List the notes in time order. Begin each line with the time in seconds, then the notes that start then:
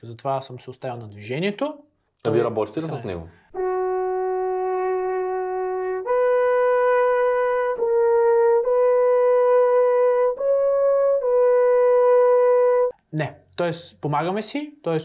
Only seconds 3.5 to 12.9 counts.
3.54 F#4
6.05 B4
7.78 A#4
8.64 B4
10.36 C#5
11.21 B4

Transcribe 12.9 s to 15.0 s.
Не, т.е. помагаме си, т.е.